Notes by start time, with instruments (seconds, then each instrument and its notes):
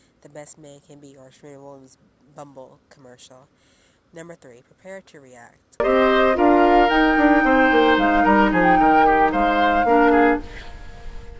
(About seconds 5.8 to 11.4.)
5.80 bassoon C4, clarinet G4, oboe C5, flute D#5
6.33 bassoon D4, clarinet F4, oboe A#4, flute F5
6.89 bassoon D#4, clarinet D#4, flute G5
7.16 bassoon D4
7.43 bassoon C4, oboe C5
7.71 bassoon A#3
7.97 bassoon G#3, flute F5
8.23 bassoon G3, oboe A#4, flute A#5
8.51 bassoon F3, oboe G#4, flute G#5
8.63 flute G5
8.79 bassoon D#3, oboe A#4
9.05 oboe G4
9.31 bassoon G#3, oboe C5, flute F5
9.84 bassoon A#3, clarinet D4, oboe A#4
10.11 oboe G#4